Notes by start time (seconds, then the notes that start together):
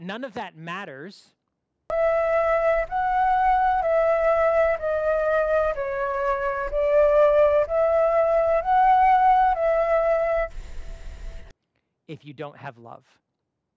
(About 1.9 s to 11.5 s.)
1.90 E5
2.89 F#5
3.82 E5
4.78 D#5
5.74 C#5
6.71 D5
7.67 E5
8.61 F#5
9.54 E5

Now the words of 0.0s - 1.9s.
None of that matters